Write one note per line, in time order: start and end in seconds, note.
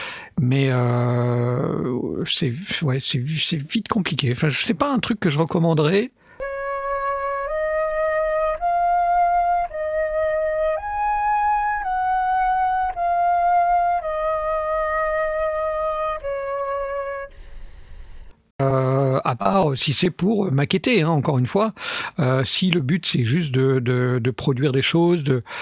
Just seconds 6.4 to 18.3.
6.40 7.47 C#5
7.47 8.56 D#5
8.59 9.68 F5
9.69 10.76 D#5
10.76 11.82 G#5
11.82 12.92 F#5
12.95 14.01 F5
14.01 16.19 D#5
16.21 17.30 C#5